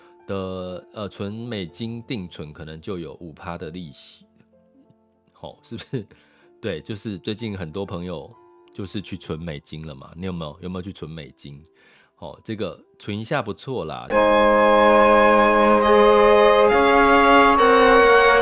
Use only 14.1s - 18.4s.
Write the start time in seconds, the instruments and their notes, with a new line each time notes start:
14.10 cello G#3, trombone D#4, saxophone C5, violin G#5
15.81 trombone G#4, violin D#5
16.68 cello C#4, saxophone C#5, violin F5
17.57 cello C4, trombone A#4, violin F#5
18.00 cello A#3